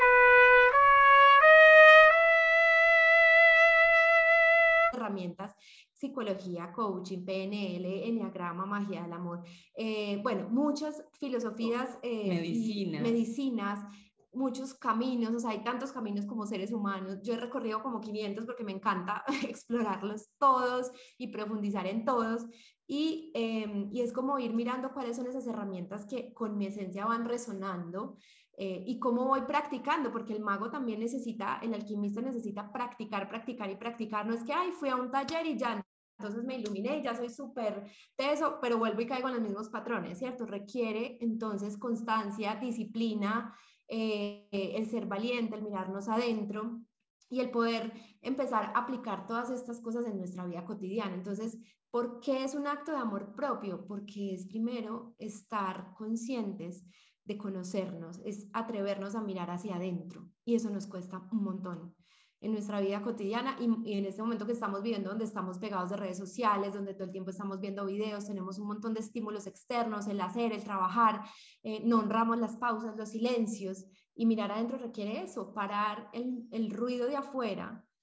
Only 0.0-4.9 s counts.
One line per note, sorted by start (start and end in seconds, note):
0.00 0.71 B4
0.72 1.41 C#5
1.41 2.10 D#5
2.10 4.92 E5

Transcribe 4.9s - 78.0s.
herramientas, psicología, coaching, PNL, enneagrama, magia del amor, eh, bueno, muchas filosofías, eh, medicinas. medicinas muchos caminos, o sea, hay tantos caminos como seres humanos. Yo he recorrido como 500 porque me encanta explorarlos todos y profundizar en todos. Y, em, y es como ir mirando cuáles son esas herramientas que con mi esencia van resonando eh, y cómo voy practicando, porque el mago también necesita, el alquimista necesita practicar, practicar y practicar. No es que, ay, fui a un taller y ya entonces me iluminé y ya soy súper teso, pero vuelvo y caigo en los mismos patrones, ¿cierto? Requiere entonces constancia, disciplina, eh, el ser valiente, el mirarnos adentro y el poder empezar a aplicar todas estas cosas en nuestra vida cotidiana. Entonces, ¿por qué es un acto de amor propio? Porque es primero estar conscientes de conocernos, es atrevernos a mirar hacia adentro y eso nos cuesta un montón en nuestra vida cotidiana y, en este momento que estamos viviendo donde estamos pegados de redes sociales, donde todo el tiempo estamos viendo videos, tenemos un montón de estímulos externos, el hacer, el trabajar, eh, no honramos las pausas, los silencios y mirar adentro requiere eso, parar el, el ruido de afuera,